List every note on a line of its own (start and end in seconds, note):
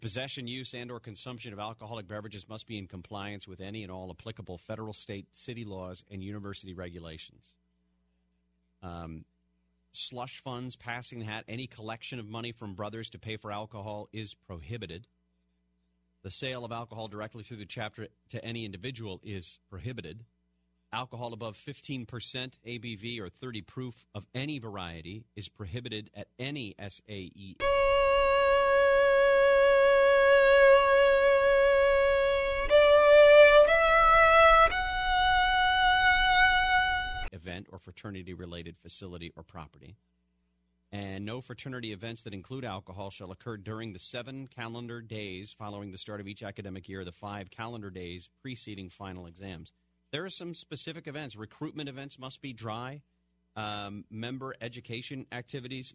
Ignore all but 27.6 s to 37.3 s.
27.60 32.68 C#5
32.68 33.67 D5
33.67 34.69 E5
34.70 37.25 F#5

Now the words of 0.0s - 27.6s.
possession, use, and or consumption of alcoholic beverages must be in compliance with any and all applicable federal, state, city laws, and university regulations. Um, slush funds, passing hat, any collection of money from brothers to pay for alcohol is prohibited. The sale of alcohol directly through the chapter to any individual is prohibited. Alcohol above 15% ABV or 30 proof of any variety is prohibited at any SAE